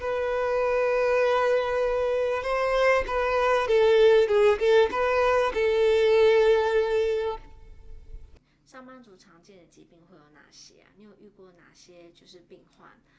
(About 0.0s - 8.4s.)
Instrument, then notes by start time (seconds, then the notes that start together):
violin
0.00 B4
2.43 C5
3.07 B4
3.67 A4
4.28 G#4
4.59 A4
4.91 B4
5.54 A4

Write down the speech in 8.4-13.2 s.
上班族常见的疾病会有哪些啊？你有遇过哪些就是病患